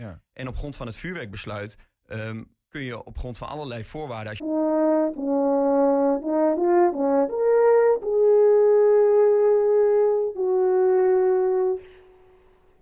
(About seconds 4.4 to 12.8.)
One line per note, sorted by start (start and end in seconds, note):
4.40 5.12 D#4
5.16 6.21 C#4
6.21 6.56 D#4
6.56 6.92 F4
6.92 7.28 C#4
7.28 8.01 A#4
8.01 10.35 G#4
10.35 11.79 F#4